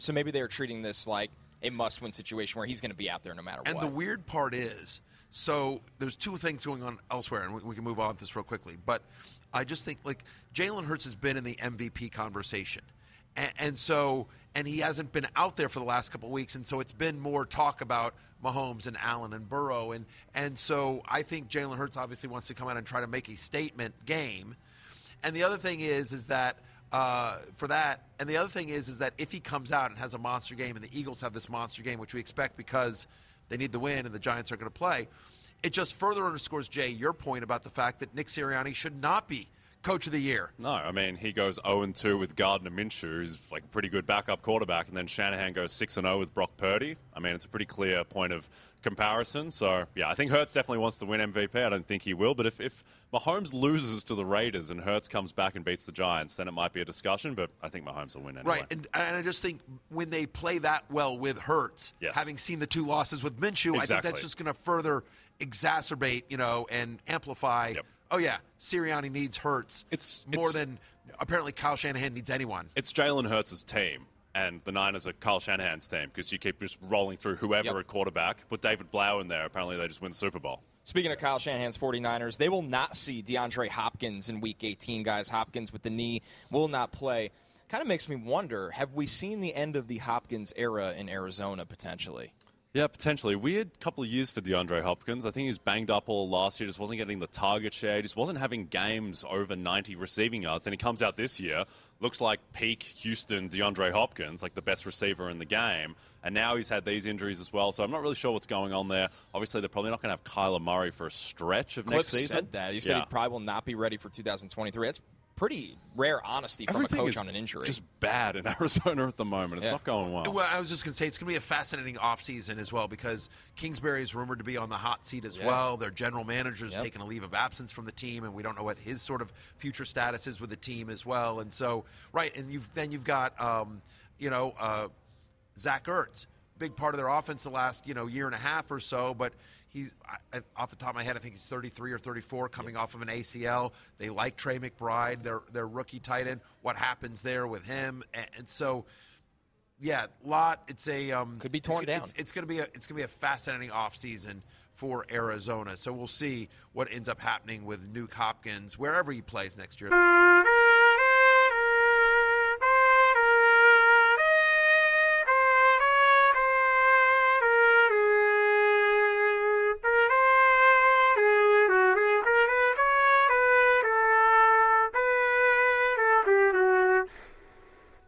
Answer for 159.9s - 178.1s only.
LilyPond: \new Staff \with { instrumentName = "trumpet" } { \time 4/4 \tempo 4 = 112 f'4 ais'4 c''4 ais'4~ | ais'4 c''4 ais'2 | dis''2 c''4 cis''4 | c''2 ais'4 gis'4~ |
gis'2~ gis'8 ais'8 c''4~ | c''4 gis'4 fis'8 gis'8 ais'8 b'8 | cis''4 b'4 a'2 | b'2 a'8 g'8 fis'4 | }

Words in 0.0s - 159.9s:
So maybe they're treating this like a must win situation where he's going to be out there no matter And what. And the weird part is, so there's two things going on elsewhere, and we, we can move on this real quickly. But I just think like Jalen Hurts has been in the MVP conversation, and, and so and he hasn't been out there for the last couple weeks, and so it's been more talk about Mahomes and Allen and Burrow, and and so I think Jalen Hurts obviously wants to come out and try to make a statement game. And the other thing is, is that uh, for that, and the other thing is, is that if he comes out and has a monster game, and the Eagles have this monster game, which we expect because they need the win and the Giants are going to play, it just further underscores Jay your point about the fact that Nick Sirianni should not be coach of the year. No, I mean he goes 0 2 with Gardner Minshew, who's like a pretty good backup quarterback, and then Shanahan goes 6 0 with Brock Purdy. I mean, it's a pretty clear point of comparison. So yeah, I think Hurts definitely wants to win MVP. I don't think he will, but if if Mahomes loses to the Raiders and Hurts comes back and beats the Giants, then it might be a discussion. But I think Mahomes will win anyway. Right, and, and I just think when they play that well with Hurts, Yes. having seen the two losses with Minshew, I think that's just going to further exacerbate, you know, and amplify. Yep. Oh yeah, Sirianni needs Hurts. It's- more it's- than apparently Kyle Shanahan needs anyone. it's Jalen Hurts' team. And the Niners are Kyle Shanahan's team because you keep just rolling through whoever Yep. at quarterback. Put David Blough in there. Apparently, they just win the Super Bowl. Speaking of Kyle Shanahan's 49ers, they will not see DeAndre Hopkins in week 18, guys. Hopkins with the knee will not play. Kind of makes me wonder have we seen the end of the Hopkins era in Arizona potentially? Yeah, potentially. Weird couple of years for DeAndre Hopkins. I think he was banged up all last year, just wasn't getting the target share, he just wasn't having games over 90 receiving yards. And he comes out this year, looks like peak Houston DeAndre Hopkins, like the best receiver in the game. And now he's had these injuries as well, so I'm not really sure what's going on there. Obviously, they're probably not going to have Kyler Murray for a stretch of next season. said that. He said Yeah. he probably will not be ready for 2023. That's pretty rare honesty from Everything a coach is on an injury. just bad in Arizona at the moment. It's Yeah. not going well. Well, I was just going to say it's going to be a fascinating offseason as well because Kingsbury is rumored to be on the hot seat as Yeah. well. Their general manager is Yep. taking a leave of absence from the team, and we don't know what his sort of future status is with the team as well. And so, right, and you've then you've got um, you know uh, Zach Ertz, big part of their offense the last you know year and a half or so, but. He's I, off the top of my head. I think he's 33 or 34, coming off of an ACL. They like Trey McBride, their their rookie tight end. What happens there with him? And, and so, yeah, lot. It's a um, Could be torn it's, down. It's, it's going to be a it's going to be a fascinating offseason for Arizona. So we'll see what ends up happening with Nuke Hopkins wherever he plays next year.